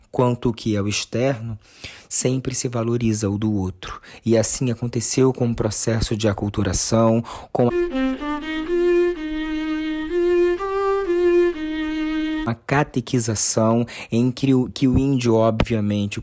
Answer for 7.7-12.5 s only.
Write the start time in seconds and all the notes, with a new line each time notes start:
7.70 F4
7.91 C4
8.20 D4
8.41 D#4
8.67 F4
9.16 D#4
10.09 F4
10.58 G4
11.05 F4
11.54 D#4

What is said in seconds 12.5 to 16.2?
a catequização, em que o, que o índio, obviamente,